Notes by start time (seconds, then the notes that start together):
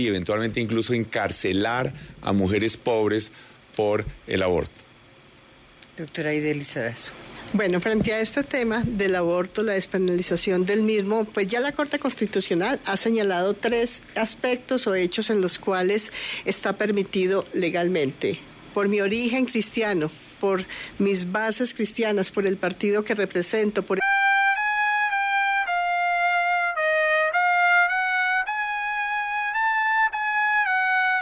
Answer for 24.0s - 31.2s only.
24.00 G5
24.55 G#5
25.10 G5
25.66 F5
26.76 D#5
27.32 F5
27.88 F#5
28.45 G#5
29.54 A5
30.12 G#5
30.65 F#5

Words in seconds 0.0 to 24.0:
y eventualmente incluso encarcelar a mujeres pobres por el aborto. Doctora Ideli Sarazo. Bueno, frente a este tema del aborto, la despenalización del mismo, pues ya la Corte Constitucional ha señalado tres aspectos o hechos en los cuales está permitido legalmente. Por mi origen cristiano, por mis bases cristianas, por el partido que represento, por